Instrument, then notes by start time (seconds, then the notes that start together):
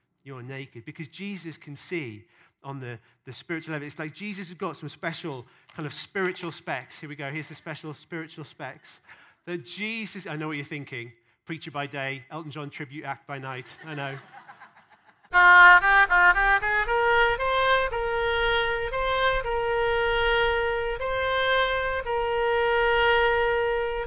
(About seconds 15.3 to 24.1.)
oboe
15.32 F4
15.80 G4
16.09 F4
16.34 G4
16.61 G#4
16.86 A#4
17.38 C5
17.91 A#4
18.91 C5
19.44 A#4
20.99 C5
22.05 A#4